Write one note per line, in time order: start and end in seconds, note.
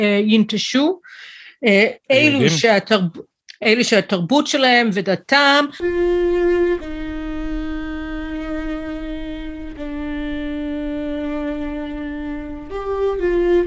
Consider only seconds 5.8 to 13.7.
5.80 6.78 F4
6.80 9.75 D#4
9.76 12.70 D4
12.70 13.19 G4
13.19 13.67 F4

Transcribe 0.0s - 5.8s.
ינטשו, uh, אלו, שהתרב... אלו שהתרבות שלהם ודתם